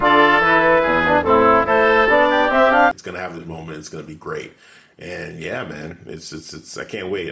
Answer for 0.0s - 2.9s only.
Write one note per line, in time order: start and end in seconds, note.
0.00 0.39 D3
0.00 0.41 F4
0.00 0.82 A4
0.00 0.42 D5
0.39 0.81 E3
0.39 1.03 E4
0.39 1.23 B4
0.82 1.23 E2
0.82 1.23 G#4
1.06 1.24 D4
1.23 1.64 A2
1.23 1.65 C4
1.23 1.66 E4
1.23 1.65 A4
1.65 2.08 A3
1.65 2.07 E4
1.65 2.29 A4
1.65 2.08 C5
2.09 2.49 B3
2.09 2.50 D4
2.09 2.51 D5
2.29 2.91 G4
2.49 2.90 C4
2.49 2.70 C4
2.49 2.71 E5
2.70 2.91 D4
2.70 2.91 F5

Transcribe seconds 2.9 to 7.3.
It's going to have this moment. It's going to be great. And yeah, man, it's it's it's. I can't wait.